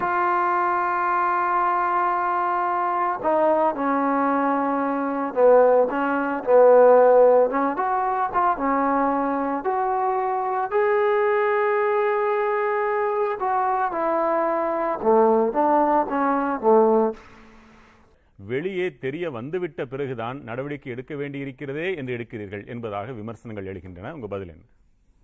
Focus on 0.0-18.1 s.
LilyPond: \new Staff \with { instrumentName = "trombone" } { \time 4/4 \tempo 4 = 112 f'1~ | f'2 dis'4 cis'4~ | cis'2 b4 cis'4 | b2 cis'8 fis'4 f'8 |
cis'2 fis'2 | gis'1~ | gis'4 fis'4 e'2 | a4 d'4 cis'4 a4 | }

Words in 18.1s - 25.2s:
வெளியே தெரிய வந்துவிட்ட பிறகுதான் நடவடிக்கை எடுக்க வேண்டியிருக்கிறதே என்று எடுக்கிறீர்கள் என்பதாக விமர்சனங்கள் எழுகின்றன. உங்க பதில் என்ன?